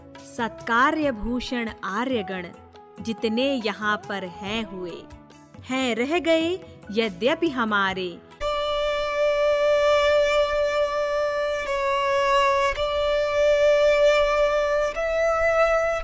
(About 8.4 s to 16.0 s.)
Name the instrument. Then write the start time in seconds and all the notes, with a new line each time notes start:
violin
8.40 D5
11.65 C#5
12.76 D5
14.95 E5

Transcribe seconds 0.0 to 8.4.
सत्कार्य भूषण आर्यगण जितने यहाँ पर हैं हुए। हैं रह गए, यद्यपि हमारे।